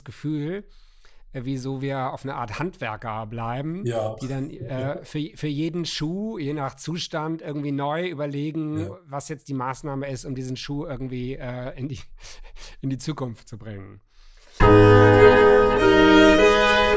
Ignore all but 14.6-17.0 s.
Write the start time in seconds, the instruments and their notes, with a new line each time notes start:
14.60 tuba G#2, cello B3, oboe D#4, violin G#4
15.20 tuba G#3
15.76 tuba G3, cello D#4, oboe A#4, violin D#5
16.35 tuba G#3, cello G#4, oboe B4